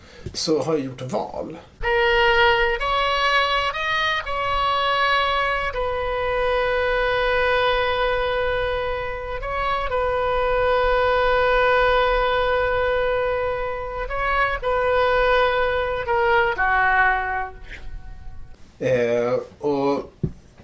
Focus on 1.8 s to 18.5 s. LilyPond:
\new Staff \with { instrumentName = "oboe" } { \time 4/4 \tempo 4 = 122 ais'2 cis''2 | dis''4 cis''2. | b'1~ | b'2.~ b'8 cis''8~ |
cis''8 b'2.~ b'8~ | b'1~ | b'4 cis''4 b'2~ | b'4 ais'4 fis'2 | }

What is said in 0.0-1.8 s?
så har jag gjort val.